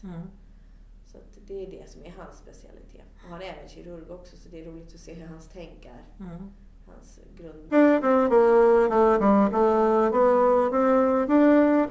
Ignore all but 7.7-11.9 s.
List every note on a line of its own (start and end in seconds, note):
7.71 8.01 D4
8.01 8.29 C4
8.29 8.89 A#3
8.89 9.19 A3
9.19 9.49 G3
9.52 10.11 A3
10.11 10.71 B3
10.71 11.27 C4
11.27 11.87 D4